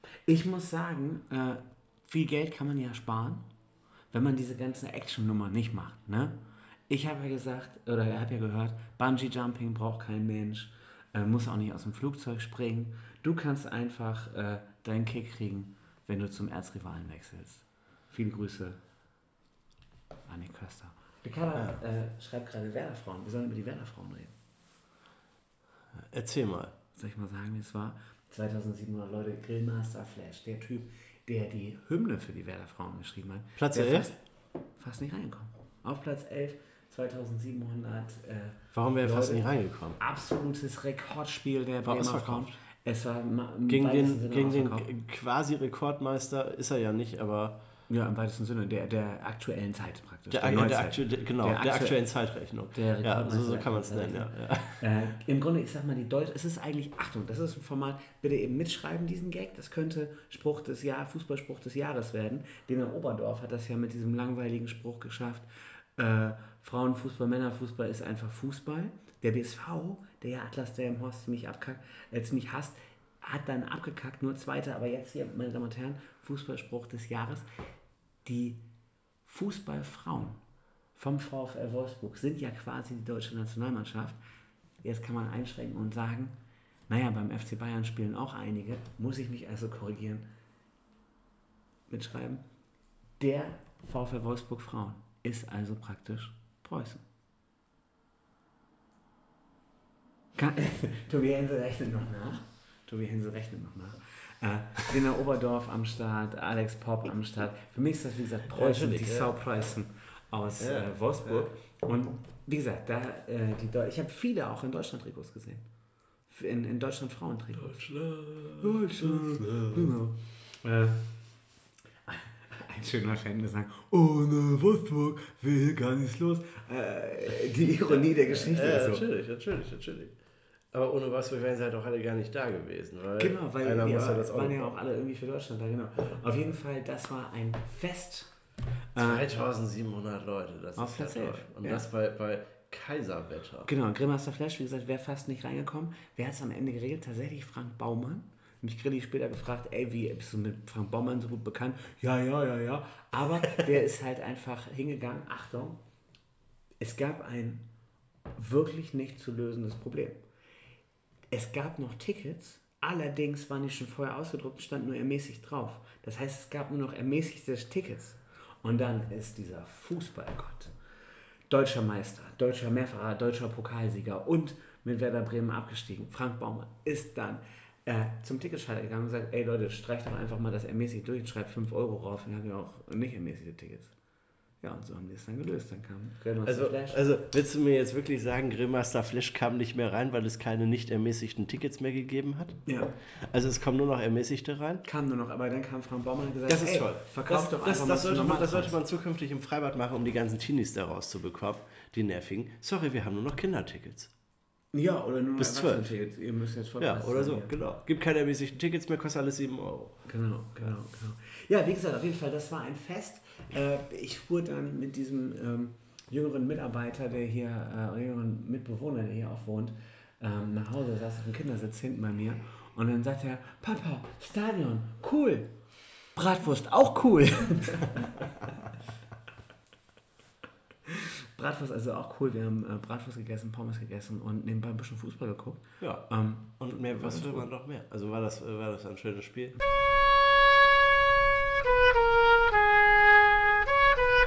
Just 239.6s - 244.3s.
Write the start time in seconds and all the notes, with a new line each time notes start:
239.60 C#5
241.64 B4
241.94 A#4
242.52 G#4
243.66 C#5
243.97 B4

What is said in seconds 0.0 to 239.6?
Ich muss sagen, viel Geld kann man ja sparen, wenn man diese ganzen Action-Nummer nicht macht. Ne? Ich habe ja gesagt, oder ich habe ja gehört, Bungee-Jumping braucht kein Mensch, äh, muss auch nicht aus dem Flugzeug springen. Du kannst einfach äh, deinen Kick kriegen, wenn du zum Erzrivalen wechselst. Viele Grüße, Annik Köster. Ricarda äh, schreibt gerade Werderfrauen. Wir sollen über die Werderfrauen reden. Erzähl mal. soll ich mal sagen, wie es war? 2700 Leute, Grillmaster Flash, der Typ, der die Hymne für die Werder Frauen geschrieben hat. Platz der 11? Fast, fast nicht reingekommen. Auf Platz 11, 2700 äh, Warum wäre er fast nicht reingekommen? absolutes Rekordspiel der War Bremer. Frauen. Es war Gegen den, gegen den quasi Rekordmeister ist er ja nicht, aber Ja, im weitesten Sinne, der, der aktuellen Zeit praktisch. der, der, Neuzeit. aktu der, genau, Der der, aktu- aktuellen Zeitrechnung. Der ja, so, so der kann man es nennen, ja. ja. Äh, Im Grunde, ich sag mal, die Deutsch, es ist eigentlich, Achtung, das ist ein Format, bitte eben mitschreiben, diesen Gag. Das könnte Spruch des Jahr, Fußballspruch des Jahres werden. Dina Oberdorf hat das ja mit diesem langweiligen Spruch geschafft. Äh, Frauenfußball, Männerfußball ist einfach Fußball. Der BSV, der ja Atlas, der im Horst ziemlich abkackt, äh, ziemlich hasst, hat dann abgekackt, nur Zweiter. Aber jetzt hier, meine Damen und Herren, Fußballspruch des Jahres. Die Fußballfrauen vom VfL Wolfsburg sind ja quasi die deutsche Nationalmannschaft. Jetzt kann man einschränken und sagen, naja, beim FC Bayern spielen auch einige, muss ich mich also korrigieren. Mitschreiben. Der VfL Wolfsburg Frauen ist also praktisch Preußen. Tobi Hensel rechnet noch nach. Tobi Hensel rechnet noch nach. Äh, Lena Oberdorf am Start, Alex Popp am Start. Für mich ist das, wie gesagt, Preußen, natürlich, die ja. Sau Preußen aus Ja, äh, Wolfsburg. Und wie gesagt, da, äh, die Deu ich habe viele auch in Deutschland Trikots gesehen. In, in Deutschland Frauentrikots. Deutschland. Genau. Äh, ein schöner Fan, der sagt, ohne Wolfsburg will gar nichts los. Äh, die Ironie der Geschichte Ja, natürlich, natürlich, natürlich. Aber ohne Wolfsburg wären sie halt auch alle gar nicht da gewesen. Weil Genau, weil einer die muss ja das auch waren ja auch alle irgendwie für Deutschland da, genau. Auf jeden Fall, das war ein Fest. Äh, 2700 Leute, das Auf ist ja Platz toll. elf, Und ja. das bei, bei Kaiserwetter. Genau, Grillmaster Flash, wie gesagt, wäre fast nicht reingekommen. Wer hat es am Ende geregelt? Tatsächlich Frank Baumann. Mich Grilli später gefragt, ey, wie bist du mit Frank Baumann so gut bekannt? Ja, ja, ja, ja. Aber der ist halt einfach hingegangen. Achtung, es gab ein wirklich nicht zu lösendes Problem. Es gab noch Tickets, allerdings waren die schon vorher ausgedruckt, stand nur ermäßigt drauf. Das heißt, es gab nur noch ermäßigte Tickets. Und dann ist dieser Fußballgott, deutscher Meister, deutscher Mehrfacher, deutscher Pokalsieger und mit Werder Bremen abgestiegen. Frank Baumann ist dann äh, zum Ticketschalter gegangen und sagt, ey Leute, streicht doch einfach mal das ermäßigt durch, schreibt 5 Euro rauf, dann haben wir auch nicht ermäßigte Tickets. Ja, und so haben die es dann gelöst. Dann kam Grillmaster Also, Flash. also willst du mir jetzt wirklich sagen, Grillmaster Flash kam nicht mehr rein, weil es keine nicht ermäßigten Tickets mehr gegeben hat? ja. Also es kommen nur noch ermäßigte rein? Kam nur noch, aber dann kam Frank Baumann und gesagt, Das ist ey, toll. Verkauft das, doch das, einfach das, sollte man, das sollte man zukünftig im Freibad machen, um die ganzen Teenies da rauszubekommen, die nervigen. Sorry, wir haben nur noch Kindertickets. Ja, oder nur Bis Erwachsenentickets. Ihr müsst jetzt Ja, oder so, ja. genau. Gibt keine ermäßigten Tickets mehr, kostet alles 7 Euro. Genau, genau, genau. Ja, wie gesagt, auf jeden Fall, das war ein Fest. Äh, ich fuhr dann mit diesem ähm, jüngeren Mitarbeiter, der hier, äh, jüngeren Mitbewohner, der hier auch wohnt, ähm, nach Hause, saß auf dem Kindersitz hinten bei mir. Und dann sagt er, Papa, Stadion, cool. Bratwurst, auch cool. Bratwurst, also auch cool. Wir haben äh, Bratwurst gegessen, Pommes gegessen und nebenbei ein bisschen Fußball geguckt. Ja. Ähm, Und mehr, was will man noch mehr? Also war das, war das ein schönes Spiel?